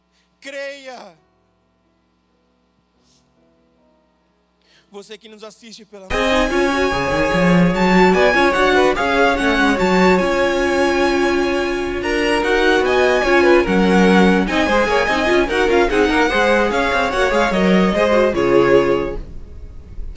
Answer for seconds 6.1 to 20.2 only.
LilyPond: <<
  \new Staff \with { instrumentName = "violin" } { \time 4/4 \tempo 4 = 147 gis''1 | a''4 gis''4 fis''4 f''4 | fis''4 a''4 gis''2~ | gis''2~ gis''8 ais''4 fis''8~ |
fis''8 gis''2 fis''4.~ | fis''8 gis''2~ gis''8 fis''8 f''8 | fis''2 f''4 fis''8 f''8 | dis''2 cis''2 | }
  \new Staff \with { instrumentName = "violin" } { \time 4/4 dis''4 cis''2.~ | cis''4 d''8 cis''4 b'8 cis''4~ | cis''1~ | cis''2~ cis''8 ais'4.~ |
ais'8 dis''4 cis''8 b'8 ais'4.~ | ais'8 dis''8 c''8 cis''8 dis''4 ais'4 | gis'8 ais'8 c''4 cis''2~ | cis''4 c''4 gis'2 | }
  \new Staff \with { instrumentName = "viola" } { \time 4/4 gis'8 dis'8 f'8 fis'8 gis'2~ | gis'8 fis'4 f'8 fis'4 gis'4 | cis'4 fis'4 f'2~ | f'2.~ f'8 fis'8~ |
fis'4. f'4 cis'4.~ | cis'8 dis'8 gis'4 dis'8 f'8 fis'8 f'8 | dis'4 gis'2 fis'8 gis'8 | ais'4 gis'8 fis'8 f'2 | }
  \new Staff \with { instrumentName = "cello" } { \time 4/4 c'4 cis'4 cis8 dis8 f4 | fis4 b8 cis'8 d'4 cis'4 | a8 gis8 fis4 cis'2~ | cis'2~ cis'8 d'4 dis'8~ |
dis'8 b4 cis'4 fis4.~ | fis8 c'8 gis8 ais8 c'8 cis'8 dis'8 cis'8 | c'8 ais8 gis4 cis'8 c'8 ais8 gis8 | fis4 gis4 cis2 | }
>>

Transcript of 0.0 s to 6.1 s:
Creia. Você que nos assiste pela